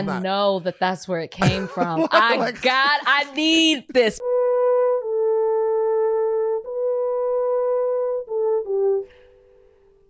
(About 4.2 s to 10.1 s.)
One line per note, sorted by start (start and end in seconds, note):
4.20 5.01 B4
5.01 6.63 A4
6.64 8.26 B4
8.27 8.64 A4
8.64 9.05 G4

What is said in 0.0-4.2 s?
not. know that that's where it came from, I Like- got, I need this